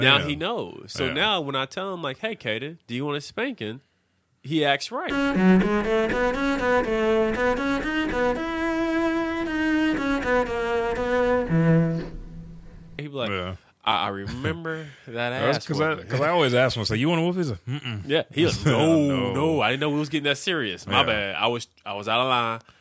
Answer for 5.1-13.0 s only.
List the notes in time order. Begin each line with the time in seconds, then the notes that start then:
5.10 C#4
5.35 F#3
5.62 G#3
5.84 A3
6.12 B3
6.34 C#4
6.59 B3
6.85 A3
7.35 B3
7.57 C#4
7.83 D#4
8.11 B3
8.35 E4
9.46 D#4
9.97 C#4
10.23 B3
10.46 A#3
10.96 B3
11.48 E3